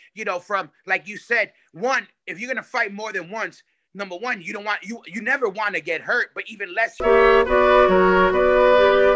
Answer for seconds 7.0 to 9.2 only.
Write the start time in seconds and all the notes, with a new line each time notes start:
7.00 A#3 G4 C#5 E5
7.45 B3 F#4 B4 D5
7.88 F#3 A#4 C#5
8.31 B3 B4 D5
8.76 G4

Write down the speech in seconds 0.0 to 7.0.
You know, from like you said, one, if you're gonna fight more than once, number one, you don't want you you never want to get hurt, but even less